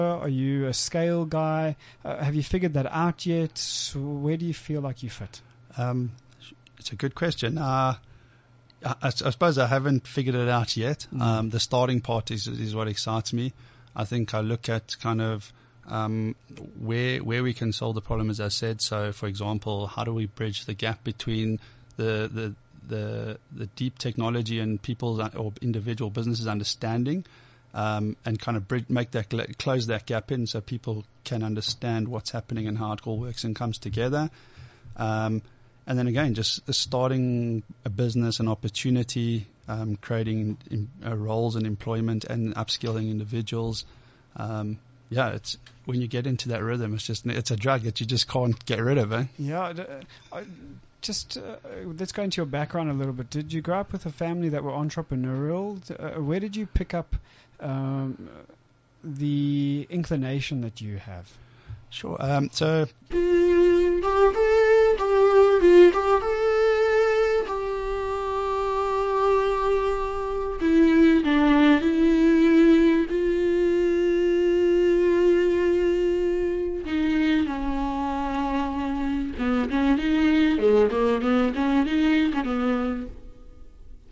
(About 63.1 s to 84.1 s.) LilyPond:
\new Staff \with { instrumentName = "viola" } { \time 4/4 \tempo 4 = 96 f'4. g'8 a'4 g'4 | f'8 g'8 a'2 g'4~ | g'1 | e'4 d'4 e'2 |
f'1~ | f'2 dis'4 cis'4~ | cis'2 b8 cis'8 dis'4 | gis8 ais8 b8 cis'8 dis'8. cis'16 b4 | }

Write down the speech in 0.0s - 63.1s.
Are you a scale guy? Uh, have you figured that out yet? Where do you feel like you fit? Um, it's a good question. Uh, I, I suppose I haven't figured it out yet. Mm. Um, the starting part is, is what excites me. I think I look at kind of, um, where, where we can solve the problem, as I said. So, for example, how do we bridge the gap between the, the, the, the deep technology and people's or individual businesses understanding, um, and kind of bridge, make that, close that gap in so people can understand what's happening and how it all works and comes together. Um, and then again, just starting a business, an opportunity, um, creating in, uh, roles and employment and upskilling individuals. Um, yeah, it's when you get into that rhythm, it's just it's a drug that you just can't get rid of. Eh? Yeah, uh, I- just uh, let's go into your background a little bit. Did you grow up with a family that were entrepreneurial? Uh, where did you pick up um, the inclination that you have? Sure. Um, so,